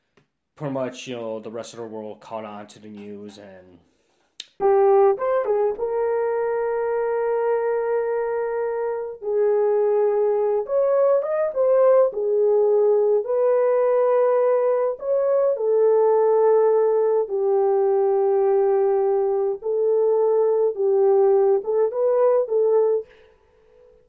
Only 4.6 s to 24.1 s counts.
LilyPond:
\new Staff \with { instrumentName = "horn" } { \time 4/4 \tempo 4 = 104 g'4 c''8 gis'8 ais'2~ | ais'1 | gis'2~ gis'8 cis''4 dis''8 | c''4 gis'2 b'4~ |
b'2 cis''4 a'4~ | a'2 g'2~ | g'2 a'2 | g'4. a'8 b'4 a'4 | }